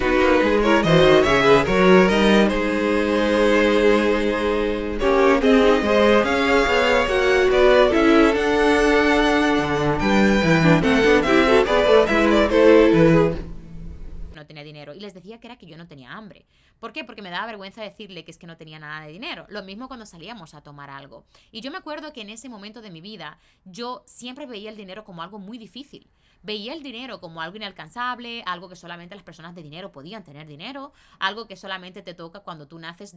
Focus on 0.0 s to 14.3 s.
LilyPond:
<<
  \new Staff \with { instrumentName = "violin" } { \time 4/4 \tempo 4 = 144 b'4. cis''8 dis''4 e''4 | cis''4 dis''4 c''2~ | c''1 | cis''4 dis''2 f''4~ |
f''4 fis''4 d''4 e''4 | fis''1 | g''2 fis''4 e''4 | d''4 e''8 d''8 c''4 b'4 | }
  \new Staff \with { instrumentName = "violin" } { \time 4/4 fis'4 gis'8 ais'8 c''4 cis''8 b'8 | ais'2 gis'2~ | gis'1 | g'4 gis'4 c''4 cis''4~ |
cis''2 b'4 a'4~ | a'1 | b'2 a'4 g'8 a'8 | b'4 e'4 a'4. gis'8 | }
  \new Staff \with { instrumentName = "viola" } { \time 4/4 dis'4. e'8 fis'4 gis'4 | fis'4 dis'2.~ | dis'1 | cis'4 c'8 dis'8 gis'2~ |
gis'4 fis'2 e'4 | d'1~ | d'4 e'8 d'8 c'8 d'8 e'8 fis'8 | gis'8 a'8 b'4 e'2 | }
  \new Staff \with { instrumentName = "cello" } { \time 4/4 b8 ais8 gis4 e8 dis8 cis4 | fis4 g4 gis2~ | gis1 | ais4 c'4 gis4 cis'4 |
b4 ais4 b4 cis'4 | d'2. d4 | g4 e4 a8 b8 c'4 | b8 a8 gis4 a4 e4 | }
>>